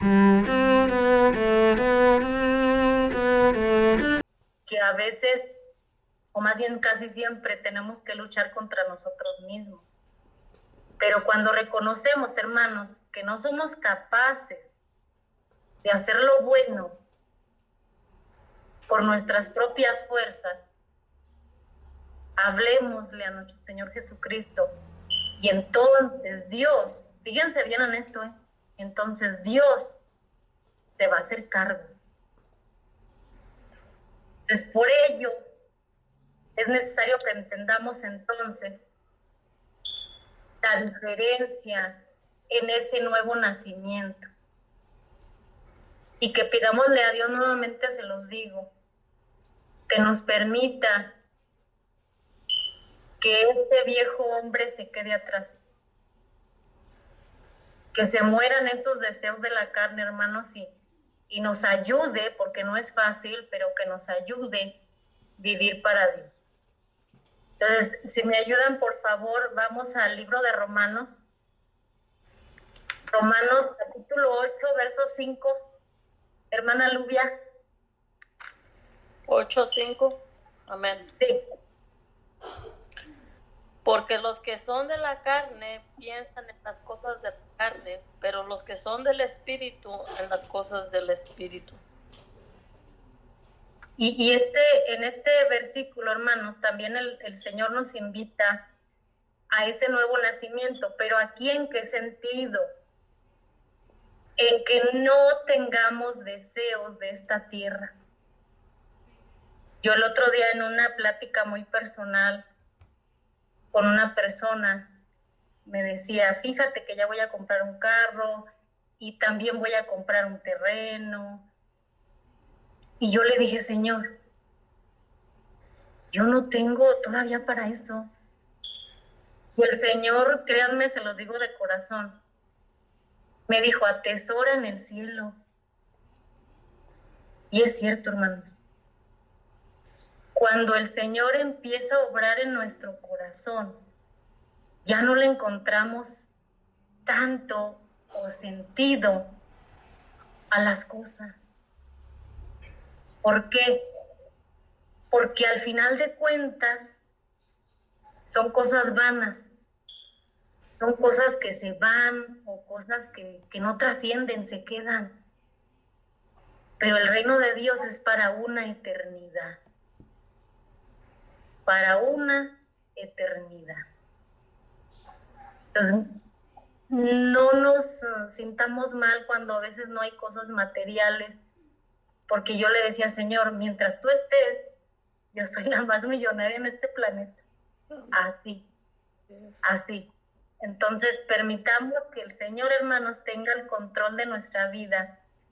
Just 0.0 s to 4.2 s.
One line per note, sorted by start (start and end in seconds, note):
0.01 0.45 G3
0.46 0.89 C4
0.89 1.33 B3
1.34 1.77 A3
1.77 2.21 B3
2.21 3.10 C4
3.12 3.54 B3
3.54 3.99 A3
4.00 4.21 D4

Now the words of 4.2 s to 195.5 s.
que a veces o más bien casi siempre tenemos que luchar contra nosotros mismos. Pero cuando reconocemos, hermanos, que no somos capaces de hacer lo bueno por nuestras propias fuerzas, hablemosle a nuestro Señor Jesucristo y entonces Dios, fíjense bien en esto, ¿eh? entonces Dios se va a hacer cargo. Entonces por ello es necesario que entendamos entonces la diferencia en ese nuevo nacimiento. Y que pidámosle a Dios nuevamente, se los digo, que nos permita que ese viejo hombre se quede atrás. Que se mueran esos deseos de la carne, hermanos, y, y nos ayude, porque no es fácil, pero que nos ayude vivir para Dios. Entonces, si me ayudan, por favor, vamos al libro de Romanos. Romanos capítulo 8, verso 5. Hermana Lubia. 8, 5. Amén. Sí. Porque los que son de la carne piensan en las cosas de la carne, pero los que son del Espíritu en las cosas del Espíritu. Y, este, en este versículo, hermanos, también el, Señor nos invita a ese nuevo nacimiento, pero aquí en qué sentido? En que no tengamos deseos de esta tierra. Yo el otro día en una plática muy personal con una persona me decía, fíjate que ya voy a comprar un carro y también voy a comprar un terreno y yo le dije, Señor, yo no tengo todavía para eso. Y el Señor, créanme, se los digo de corazón, me dijo, atesora en el cielo. Y es cierto, hermanos. Cuando el Señor empieza a obrar en nuestro corazón, ya no le encontramos tanto o sentido a las cosas. ¿Por qué? Porque al final de cuentas son cosas vanas, son cosas que se van o cosas que, no trascienden, se quedan. Pero el reino de Dios es para una eternidad, para una eternidad. Entonces, no nos uh, sintamos mal cuando a veces no hay cosas materiales porque yo le decía, Señor, mientras tú estés, yo soy la más millonaria en este planeta. Así, así. Entonces, permitamos que el Señor, hermanos, tenga el control de nuestra vida,